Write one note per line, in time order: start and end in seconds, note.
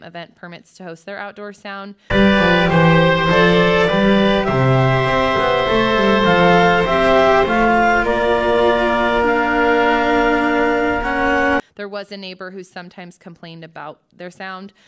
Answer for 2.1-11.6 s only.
2.10 2.39 G3
2.10 3.28 G4
2.10 2.69 B4
2.10 2.69 D5
2.39 2.69 F3
2.69 3.28 E3
2.69 3.87 C5
2.69 3.29 C5
3.28 3.88 F3
3.28 3.88 A4
3.28 4.44 D5
3.87 4.48 G3
3.87 5.66 G4
3.87 4.46 B4
4.44 5.06 C3
4.44 8.02 C5
4.44 6.22 E5
5.06 5.35 C4
5.38 5.68 B3
5.66 5.95 A3
5.66 6.85 A4
5.95 6.24 G3
6.23 6.85 F3
6.23 6.83 F5
6.85 7.45 C4
6.85 7.45 G4
6.85 7.45 E5
7.45 8.02 A3
7.45 9.22 F4
7.45 8.05 F5
8.02 11.59 A#3
8.02 11.60 A#4
8.02 9.24 D5
9.22 11.00 D4
9.22 11.02 F5
11.02 11.60 C#4
11.02 11.60 F#5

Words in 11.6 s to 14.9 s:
there was a neighbor who sometimes complained about their sound.